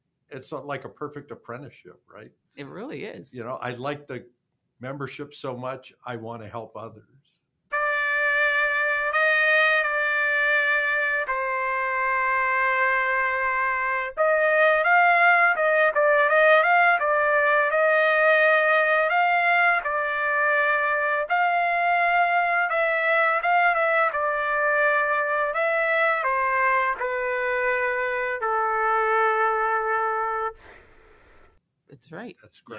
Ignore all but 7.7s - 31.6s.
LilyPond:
\new Staff \with { instrumentName = "trumpet" } { \time 4/4 \tempo 4 = 84 d''2 dis''4 d''4~ | d''4 c''2.~ | c''4 dis''4 f''4 dis''8 d''8 | dis''8 f''8 d''4 dis''2 |
f''4 d''2 f''4~ | f''4 e''4 f''8 e''8 d''4~ | d''4 e''4 c''4 b'4~ | b'4 a'2. | }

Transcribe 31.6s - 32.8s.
That's right. That's great.